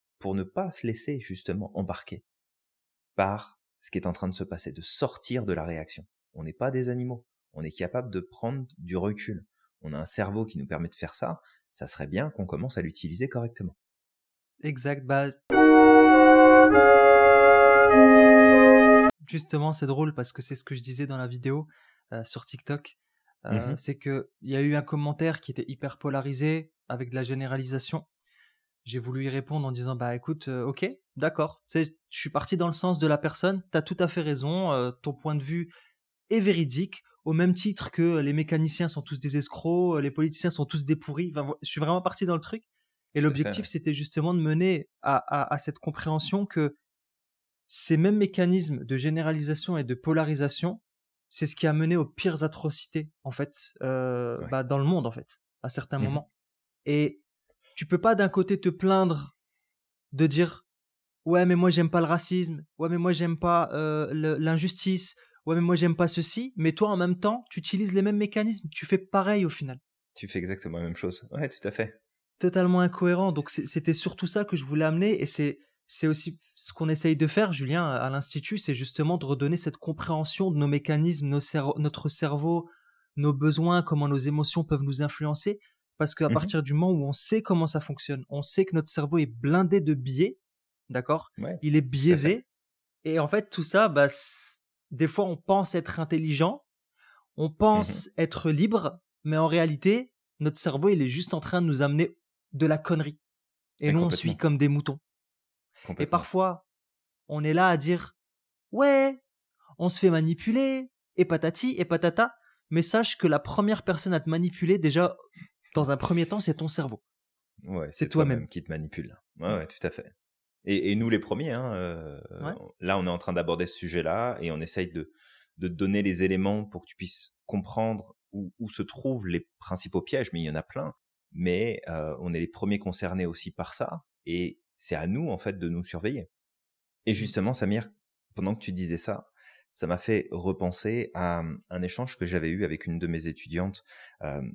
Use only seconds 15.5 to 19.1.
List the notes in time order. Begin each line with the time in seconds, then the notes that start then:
15.50 D#4 F#4 A#4 F#5
16.11 C5
16.70 C#4 G#4 C#5 F5
17.90 C4 D#5
18.51 C5
18.84 D#5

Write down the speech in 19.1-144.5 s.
justement c'est drôle parce que c'est ce que je disais dans la vidéo euh, sur TikTok. Euh, mhm. C'est que il y a eu un commentaire qui était hyper polarisé avec de la généralisation. J'ai voulu y répondre en disant bah écoute, euh, ok, d'accord, je suis parti dans le sens de la personne, t'as tout à fait raison, ton point de vue est véridique, au même titre que les mécaniciens sont tous des escrocs, les politiciens sont tous des pourris. Enfin, je suis vraiment parti dans le truc. Et l'objectif, c'était justement de mener à, à, à, cette compréhension que ces mêmes mécanismes de généralisation et de polarisation, c'est ce qui a mené aux pires atrocités, en fait, euh, bah, dans le monde, en fait, à certains mhm. moments. Et tu peux pas d'un côté te plaindre de dire ouais mais moi j'aime pas le racisme, ouais mais moi j'aime pas euh, l'injustice, ouais mais moi j'aime pas ceci, mais toi en même temps tu utilises les mêmes mécanismes, tu fais pareil au final. Tu fais exactement la même chose. Ouais, tout à fait totalement incohérent. Donc c'était surtout ça que je voulais amener et c'est c'est aussi ce qu'on essaye de faire, Julien, à l'institut, c'est justement de redonner cette compréhension de nos mécanismes, nos notre cerveau, nos besoins, comment nos émotions peuvent nous influencer. Parce qu'à mhm. partir du moment où on sait comment ça fonctionne, on sait que notre cerveau est blindé de biais, d'accord? Il est biaisé. Et en fait, tout ça, bah, des fois, on pense être intelligent, on pense mhm. être libre, mais en réalité, notre cerveau, il est juste en train de nous amener de la connerie. Et, nous, on suit comme des moutons. Et parfois, on est là à dire, ouais, on se fait manipuler, et patati, et patata, mais sache que la première personne à te manipuler, déjà, dans un premier temps, c'est ton cerveau. Ouais, c'est toi-même qui te manipule. Ouais, ouais, tout à fait. Et, et nous les premiers, hein, euh, là, on est en train d'aborder ce sujet-là, et on essaye de, de te donner les éléments pour que tu puisses comprendre où, où se trouvent les principaux pièges, mais il y en a plein mais euh, on est les premiers concernés aussi par ça, et c'est à nous en fait de nous surveiller. Et mmh. justement, Samir, pendant que tu disais ça, ça m'a fait repenser à un échange que j'avais eu avec une de mes étudiantes. Euh,